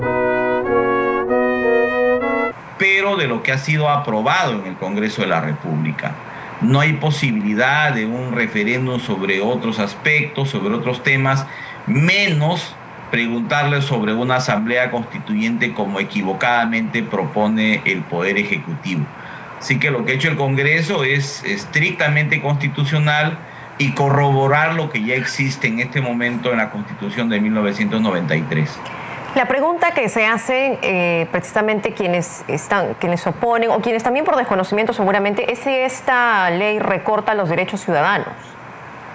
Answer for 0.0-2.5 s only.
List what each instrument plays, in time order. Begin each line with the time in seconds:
0.00 tuba B3, trombone D#4, horn F#4, trumpet B4
0.63 tuba A#3, trombone C#4, trumpet C#5
1.28 tuba B3, trombone B3, trumpet D#5
1.60 trombone A#3
1.88 trombone B3, horn B4
2.19 trombone C#4, horn A#4, trumpet E5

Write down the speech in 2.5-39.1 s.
pero de lo que ha sido aprobado en el Congreso de la República. No hay posibilidad de un referéndum sobre otros aspectos, sobre otros temas, menos preguntarle sobre una asamblea constituyente como equivocadamente propone el Poder Ejecutivo. Así que lo que ha hecho el Congreso es estrictamente constitucional y corroborar lo que ya existe en este momento en la Constitución de 1993. La pregunta que se hacen eh, precisamente quienes están, quienes oponen o quienes también por desconocimiento seguramente es si esta ley recorta los derechos ciudadanos.